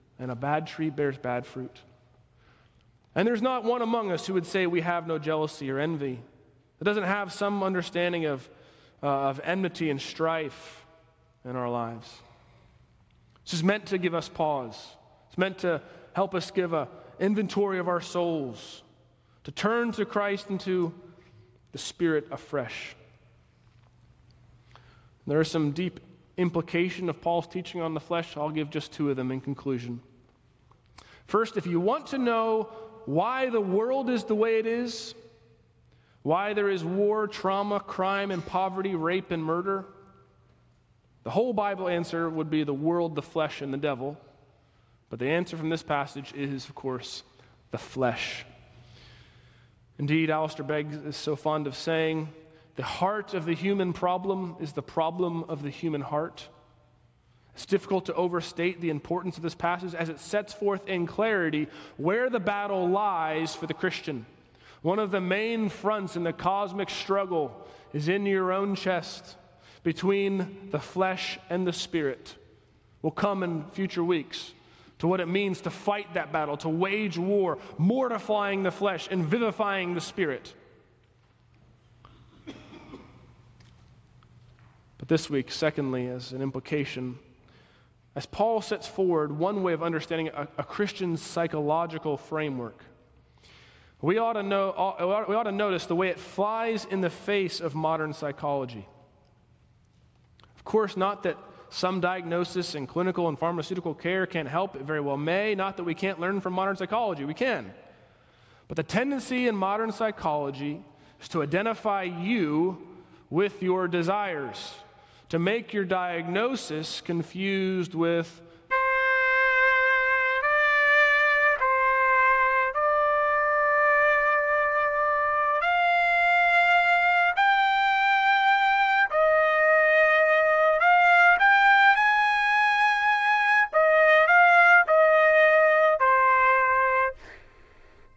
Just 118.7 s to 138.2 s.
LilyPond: \new Staff \with { instrumentName = "trumpet" } { \time 4/4 \tempo 4 = 104 c''2. d''4~ | d''4 c''2 d''4~ | d''1 | f''2. g''4~ |
g''2 dis''2~ | dis''4 f''4 g''4 gis''4~ | gis''2 dis''4 f''4 | dis''2 c''2 | }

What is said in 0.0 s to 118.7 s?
and a bad tree bears bad fruit. And there's not one among us who would say we have no jealousy or envy, that doesn't have some understanding of, uh, of enmity and strife in our lives. This is meant to give us pause. It's meant to help us give an inventory of our souls, to turn to Christ and to the Spirit afresh. There is some deep implication of Paul's teaching on the flesh. I'll give just two of them in conclusion. First, if you want to know why the world is the way it is, why there is war, trauma, crime, and poverty, rape, and murder, the whole Bible answer would be the world, the flesh, and the devil. But the answer from this passage is, of course, the flesh. Indeed, Alistair Begg is so fond of saying, the heart of the human problem is the problem of the human heart. It's difficult to overstate the importance of this passage as it sets forth in clarity where the battle lies for the Christian. One of the main fronts in the cosmic struggle is in your own chest between the flesh and the spirit. We'll come in future weeks to what it means to fight that battle, to wage war, mortifying the flesh and vivifying the spirit. But this week, secondly, as an implication, as Paul sets forward one way of understanding a, a Christian's psychological framework, we ought, to know, we ought to notice the way it flies in the face of modern psychology. Of course, not that some diagnosis in clinical and pharmaceutical care can't help, it very well may, not that we can't learn from modern psychology, we can. But the tendency in modern psychology is to identify you with your desires, to make your diagnosis confused with